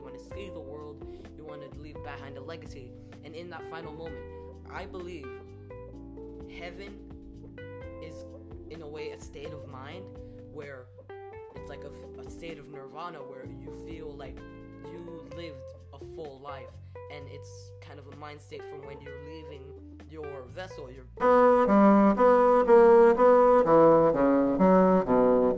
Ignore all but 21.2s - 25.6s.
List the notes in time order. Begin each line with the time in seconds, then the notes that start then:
21.20 B3
21.66 G3
22.16 B3
22.66 A#3
23.16 B3
23.64 E3
24.12 C#3
24.58 F#3
25.04 B2